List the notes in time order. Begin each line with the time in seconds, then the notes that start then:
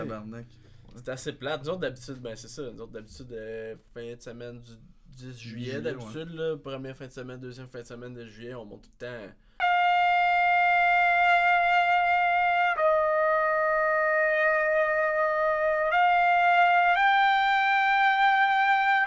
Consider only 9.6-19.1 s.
9.60 F5
12.76 D#5
15.91 F5
16.95 G5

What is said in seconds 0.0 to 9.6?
tabarnak. C'est assez plate. Nous autres, d'habitude, ben c'est ça. Nous autres, d'habitude, euh, fin de semaine du 10 juillet, Juillet, d'habitude, là. Première fin de semaine, deuxième fin de semaine de juillet, on monte tout le temps.